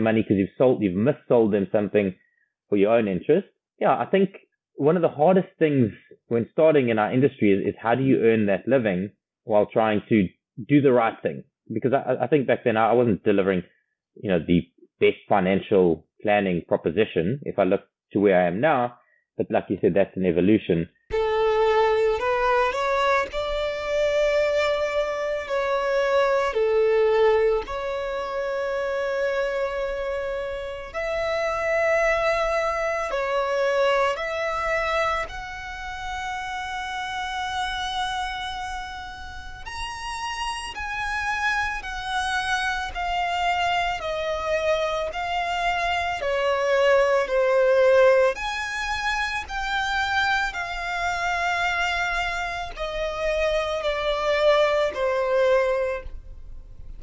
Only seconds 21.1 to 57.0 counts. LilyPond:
\new Staff \with { instrumentName = "violin" } { \time 4/4 \tempo 4 = 55 a'4 b'8 cis''8 d''2 | cis''4 a'4 cis''2~ | cis''4 e''2 cis''4 | e''4 fis''2.~ |
fis''4 ais''4 gis''4 fis''4 | f''4 dis''4 f''4 cis''4 | c''4 gis''4 g''4 f''4~ | f''4 dis''4 d''4 c''4 | }